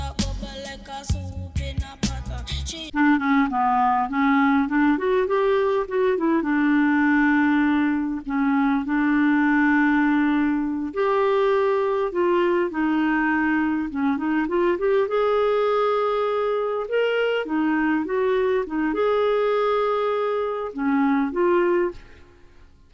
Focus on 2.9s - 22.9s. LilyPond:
\new Staff \with { instrumentName = "clarinet" } { \time 4/4 \tempo 4 = 101 d'8 cis'8 b4 cis'4 d'8 fis'8 | g'4 fis'8 e'8 d'2~ | d'4 cis'4 d'2~ | d'4. g'2 f'8~ |
f'8 dis'2 cis'8 dis'8 f'8 | g'8 gis'2. ais'8~ | ais'8 dis'4 fis'4 dis'8 gis'4~ | gis'2 cis'4 f'4 | }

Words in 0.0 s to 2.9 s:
a bubble like a soup in. She